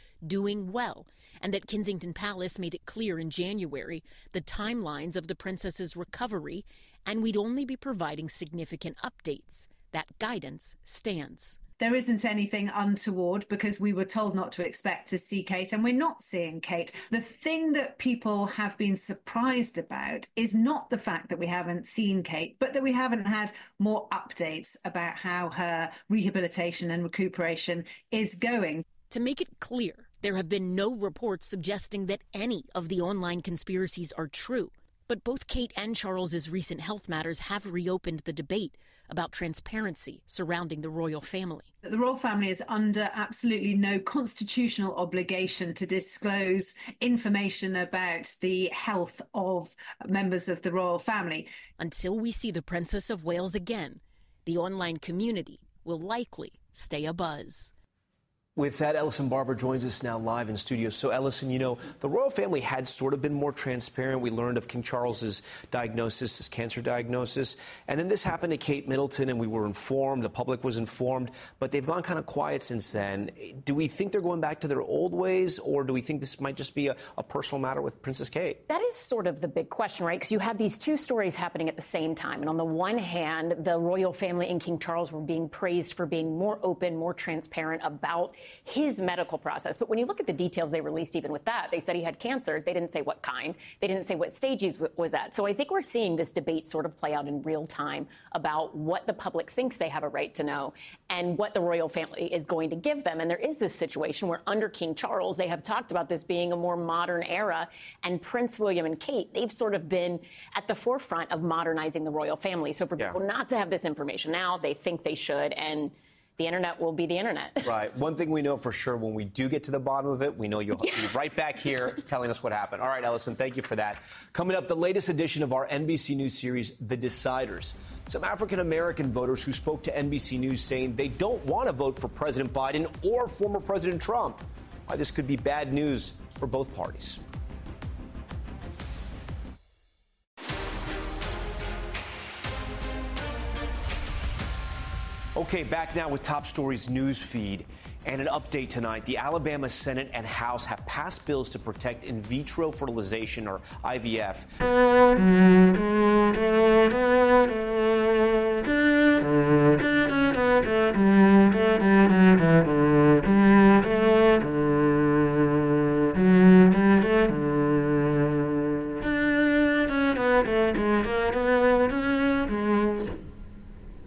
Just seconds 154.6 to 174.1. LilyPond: \new Staff \with { instrumentName = "cello" } { \time 4/4 \tempo 4 = 104 b4 fis4 gis4 a4 | b4 a2 d'4 | d4 d'8 cis'8 b8 a8 g4 | a8 g8 fis8 e8 d4 g4 |
a4 d2. | fis4 g8 a8 d2~ | d4 d'4. cis'8 b8 a8 | gis8 ais8 b4 cis'4 gis4 | }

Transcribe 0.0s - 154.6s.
doing well, and that Kensington Palace made it clear in January the timelines of the princess's recovery, and we'd only be providing significant updates. That guidance stands there isn't anything untoward because we were told not to expect to see Kate, and we're not seeing Kate. The thing that people have been surprised about is not the fact that we haven't seen Kate, but that we haven't had more updates about how her rehabilitation and recuperation is going. To make it clear, there have been no reports suggesting that any of the online conspiracies are true. But both Kate and Charles's recent health matters have reopened the debate about transparency surrounding the royal family. The royal family is under absolutely no constitutional obligation to disclose information about the health of members of the royal family. Until we see the Princess of Wales again, the online community will likely stay abuzz. With that, Ellison Barber joins us now live in studio. So, Ellison, you know, the royal family had sort of been more transparent. We learned of King Charles's diagnosis, his cancer diagnosis. And then this happened to Kate Middleton, and we were informed, the public was informed, but they've gone kind of quiet since then. Do we think they're going back to their old ways, or do we think this might just be a, a personal matter with Princess Kate? That is sort of the big question, right? Because you had these two stories happening at the same time. And on the one hand, the royal family and King Charles were being praised for being more open, more transparent about his medical process. But when you look at the details they released, even with that, they said he had cancer. They didn't say what kind. They didn't say what stage he was at. So I think we're seeing this debate sort of play out in real time about what the public thinks they have a right to know and what the royal family is going to give them. And there is this situation where under King Charles, they have talked about this being a more modern era. And Prince William and Kate, they've sort of been at the forefront of modernizing the royal family. So for yeah. people not to have this information now, they think they should. And the internet will be the internet. Right. One thing we know for sure when we do get to the bottom of it, we know you'll be right back here telling us what happened. All right, Ellison, thank you for that. Coming up, the latest edition of our NBC News series, The Deciders. Some African American voters who spoke to NBC News saying they don't want to vote for President Biden or former President Trump. Why this could be bad news for both parties. Okay, back now with Top Stories news feed. And an update tonight the Alabama Senate and House have passed bills to protect in vitro fertilization, or IVF.